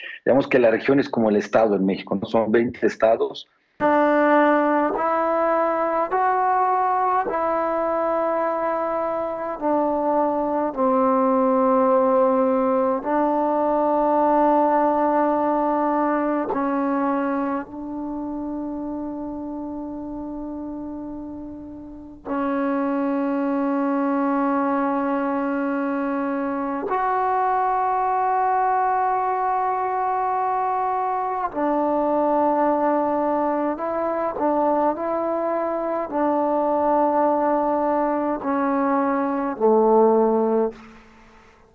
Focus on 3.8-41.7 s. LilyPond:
\new Staff \with { instrumentName = "trombone" } { \time 4/4 \tempo 4 = 52 d'4 e'4 fis'4 e'4~ | e'4 d'4 c'2 | d'2. cis'4 | d'1 |
cis'1 | fis'1 | d'2 e'8 d'8 e'4 | d'2 cis'4 a4 | }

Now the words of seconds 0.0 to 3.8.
Digamos que la región es como el Estado en México, ¿no? Son 20 estados.